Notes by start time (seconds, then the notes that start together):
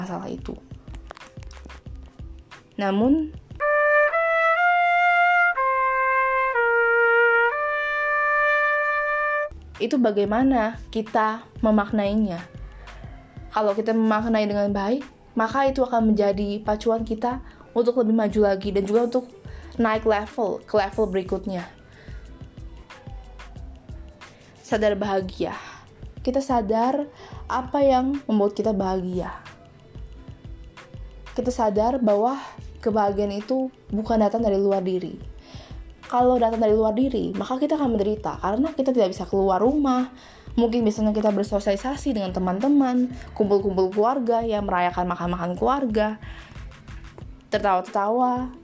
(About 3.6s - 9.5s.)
3.60 D5
4.11 E5
4.56 F5
5.56 C5
6.54 A#4
7.50 D5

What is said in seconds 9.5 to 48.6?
itu bagaimana kita memaknainya. Kalau kita memaknai dengan baik, maka itu akan menjadi pacuan kita untuk lebih maju lagi dan juga untuk naik level ke level berikutnya. Sadar bahagia. Kita sadar apa yang membuat kita bahagia. Kita sadar bahwa kebahagiaan itu bukan datang dari luar diri. Kalau datang dari luar diri, maka kita akan menderita karena kita tidak bisa keluar rumah. Mungkin biasanya kita bersosialisasi dengan teman-teman, kumpul-kumpul keluarga yang merayakan makan-makan keluarga. tertawa-tertawa